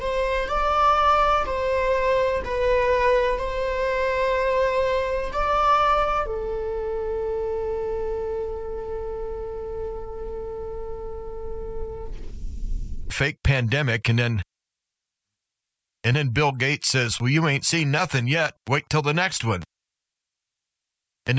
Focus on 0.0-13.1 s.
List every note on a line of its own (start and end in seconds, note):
0.00 0.48 C5
0.48 1.45 D5
1.45 2.42 C5
2.44 3.38 B4
3.38 5.31 C5
5.32 6.26 D5
6.26 12.07 A4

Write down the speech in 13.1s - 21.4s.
fake pandemic and then and then Bill Gates says, "Well, you ain't seen nothing yet. Wait till the next one." And